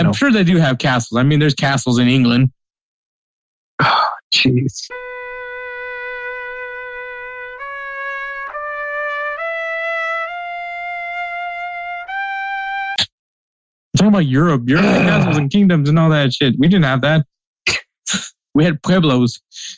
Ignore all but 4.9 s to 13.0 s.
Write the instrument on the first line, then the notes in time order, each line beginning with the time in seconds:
trumpet
4.90 B4
7.58 C#5
8.52 D5
9.37 E5
10.26 F5
12.07 G5